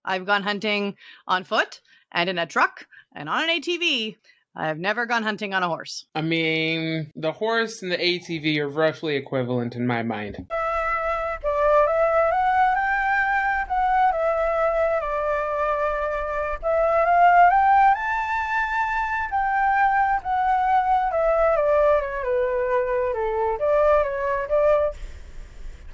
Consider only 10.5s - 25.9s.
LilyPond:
\new Staff \with { instrumentName = "flute" } { \time 4/4 \tempo 4 = 133 e''2 d''4 e''4 | fis''4 g''2 fis''4 | e''2 d''2~ | d''4. e''4 f''4 g''8~ |
g''8 a''2. g''8~ | g''4. fis''2 e''8~ | e''8 d''4 cis''8 b'2 | a'4 d''4 cis''4 d''4 | }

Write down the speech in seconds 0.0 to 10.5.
I've gone hunting on foot and in a truck and on an ATV. I've never gone hunting on a horse. I mean, the horse and the ATV are roughly equivalent in my mind.